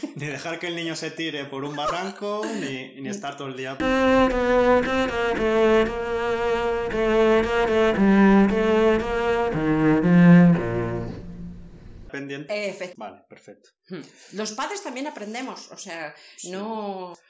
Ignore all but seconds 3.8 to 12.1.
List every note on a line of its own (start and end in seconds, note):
3.80 4.31 C4
4.31 4.83 B3
4.85 5.09 C4
5.09 5.35 A#3
5.38 5.86 A3
5.86 6.90 A#3
6.92 7.44 A3
7.44 7.68 A#3
7.68 7.94 A3
7.97 8.49 G3
8.50 9.00 A3
9.00 9.52 A#3
9.53 10.02 D#3
10.02 10.54 F3
10.57 11.09 A#2